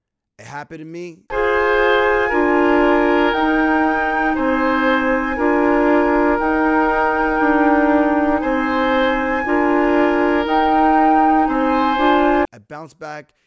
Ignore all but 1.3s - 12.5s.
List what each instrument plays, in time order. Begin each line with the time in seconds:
1.30 bassoon F4, clarinet G#4, oboe C5, flute G#5
2.29 bassoon D4, clarinet F4, oboe A#4
3.32 bassoon D#4, clarinet D#4, flute G5
4.35 bassoon C4, oboe C5, flute G#5
5.36 bassoon D4, clarinet F4, oboe A#4
6.39 clarinet D#4, bassoon D#4, flute G5
7.39 bassoon D4
8.40 bassoon C4, oboe C5, flute G#5
9.45 bassoon D4, clarinet F4, oboe A#4
10.44 clarinet D#4, bassoon D#4, flute G5
11.47 bassoon C4, oboe C5, flute G#5
11.97 bassoon D4, clarinet F4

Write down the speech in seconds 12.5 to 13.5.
I bounced back.